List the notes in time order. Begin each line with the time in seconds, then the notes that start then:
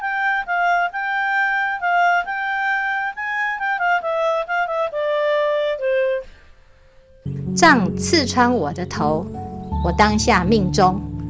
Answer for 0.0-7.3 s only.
0.00 G5
0.45 F5
0.92 G5
1.80 F5
2.25 G5
3.15 G#5
3.59 G5
3.78 F5
4.01 E5
4.47 F5
4.67 E5
4.91 D5
5.78 C5